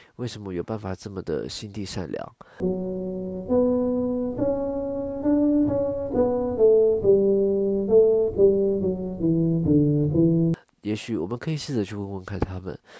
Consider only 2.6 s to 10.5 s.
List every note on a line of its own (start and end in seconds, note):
2.60 3.48 F#3
3.48 4.36 B3
4.37 5.22 C#4
5.22 5.66 D4
5.67 6.11 C#4
6.14 6.57 B3
6.57 7.01 A3
7.02 7.88 G3
7.88 8.32 A3
8.37 8.80 G3
8.80 9.20 F#3
9.20 9.63 E3
9.65 10.09 D3
10.14 10.54 E3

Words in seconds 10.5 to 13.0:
也许我们可以试着去问问看他们